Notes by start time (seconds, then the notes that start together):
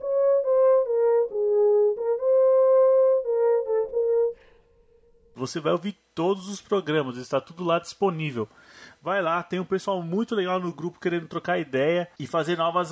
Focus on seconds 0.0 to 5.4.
0.00 C#5
0.43 C5
0.85 A#4
1.30 G#4
1.96 A#4
2.18 C5
3.24 A#4
3.66 A4
3.92 A#4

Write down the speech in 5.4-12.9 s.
Você vai ouvir todos os programas, está tudo lá disponível. Vai lá, tem um pessoal muito legal no grupo querendo trocar ideia e fazer novas